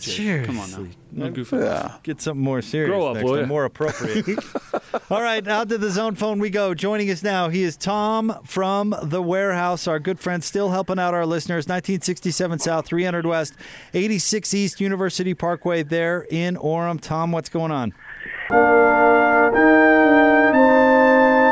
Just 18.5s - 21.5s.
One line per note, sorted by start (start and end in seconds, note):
18.50 19.53 A#3
18.50 19.52 D4
18.50 20.56 A#4
18.50 19.52 F5
19.53 21.51 D#4
19.53 20.03 D#4
19.53 20.53 G5
20.03 20.51 D4
20.51 21.51 C4
20.51 21.51 C5
20.51 21.51 A5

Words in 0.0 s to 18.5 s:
Jake. Come on now. Seriously. No goofing. Get something more serious. Grow up, next will time, more appropriate. All right, out to the zone phone we go. Joining us now, he is Tom from the warehouse, our good friend, still helping out our listeners. 1967 South, 300 West, 86 East University Parkway, there in Orem. Tom, what's going on?